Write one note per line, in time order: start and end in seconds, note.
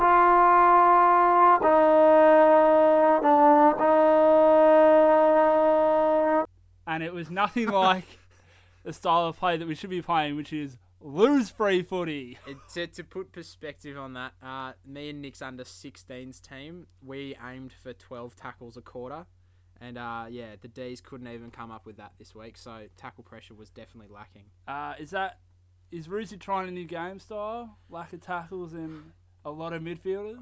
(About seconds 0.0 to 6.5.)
0.00 1.61 F4
1.63 3.22 D#4
3.22 3.75 D4
3.78 6.45 D#4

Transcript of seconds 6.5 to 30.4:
And it was nothing like the style of play that we should be playing, which is lose free footy. It, to, to put perspective on that, uh, me and Nick's under 16s team, we aimed for 12 tackles a quarter. And uh, yeah, the D's couldn't even come up with that this week. So tackle pressure was definitely lacking. Uh, is that is Roosy trying a new game style? Lack of tackles and a lot of midfielders.